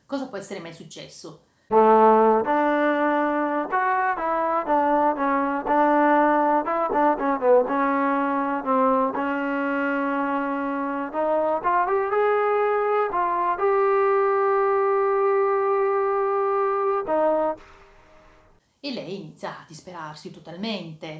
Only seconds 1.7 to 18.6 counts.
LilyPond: \new Staff \with { instrumentName = "trombone" } { \time 4/4 \tempo 4 = 121 a4. d'2~ d'8 | fis'4 e'4 d'4 cis'4 | d'2 e'8 d'8 cis'8 b8 | cis'2 c'4 cis'4~ |
cis'2. dis'4 | f'8 g'8 gis'2 f'4 | g'1~ | g'2. dis'4 | }